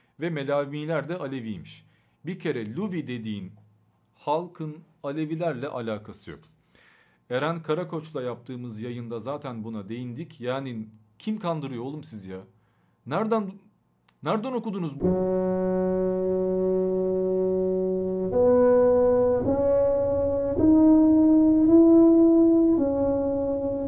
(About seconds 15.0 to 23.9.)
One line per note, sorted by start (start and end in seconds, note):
15.02 18.31 F#3
18.31 19.42 B3
19.45 20.56 C#4
20.59 21.67 D#4
21.67 22.77 E4
22.77 23.87 C#4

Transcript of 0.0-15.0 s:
ve Melamiler de Aleviymiş. Bir kere Luvi dediğin halkın Alevilerle alakası yok. Eren Karakoç'la yaptığımız yayında zaten buna değindik. Yani kim kandırıyor oğlum siz ya? Nereden nereden okudunuz